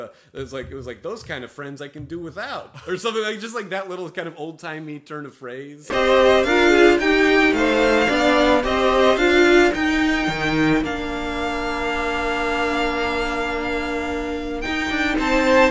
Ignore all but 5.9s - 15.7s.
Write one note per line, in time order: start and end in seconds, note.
5.90 6.44 C4
5.90 6.47 G4
5.90 6.45 C5
5.90 6.43 D#5
6.43 6.99 D4
6.43 7.01 F4
6.43 6.70 A#4
6.43 6.97 F5
6.70 6.97 G#4
6.99 7.52 D#4
6.99 8.07 D#4
6.99 7.55 G4
6.99 7.53 G5
7.52 8.06 A3
7.52 8.07 C5
7.52 8.62 F5
8.07 8.64 B3
8.07 8.61 D4
8.07 8.62 D5
8.63 9.17 C4
8.63 9.17 G4
8.63 9.47 C5
8.63 9.17 D#5
9.17 9.71 D4
9.17 9.72 F4
9.17 9.71 F5
9.47 15.18 A#4
9.73 10.82 D#4
9.73 10.27 D#4
9.73 10.83 G5
10.27 10.82 D#3
10.82 14.64 A#3
10.82 14.63 D4
10.82 14.60 F5
14.60 15.71 D#4
14.60 14.90 D#4
14.60 15.15 G5
14.90 15.17 D4
15.18 15.71 C4
15.18 15.71 C5
15.18 15.71 A5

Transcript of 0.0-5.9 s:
uh, it was like it was like those kind of friends I can do without or something like just like that little kind of old timey turn of phrase.